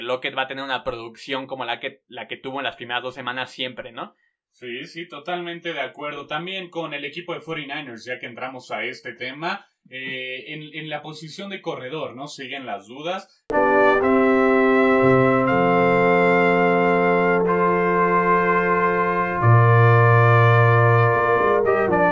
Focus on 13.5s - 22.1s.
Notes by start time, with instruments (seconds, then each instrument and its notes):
13.50 tuba B3, trombone D4, horn G4, trumpet D5
14.01 trombone C4, tuba C4, trumpet E5
15.02 tuba C3
15.46 tuba F3, horn A4, trumpet F5
17.46 trombone F4, trumpet C5
19.41 tuba A#2, horn A#4, trumpet D5
21.14 tuba A#3
21.39 tuba G#3
21.64 tuba G3, trombone G4, trumpet D#5
21.86 tuba F3, trombone D4, trumpet D5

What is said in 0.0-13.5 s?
Lockett va a tener una producción como la que, la que tuvo en las primeras dos semanas siempre, ¿no? Sí, sí, totalmente de acuerdo. También con el equipo de 49ers, ya que entramos a este tema, eh, en, en, la posición de corredor, ¿no? Siguen las dudas.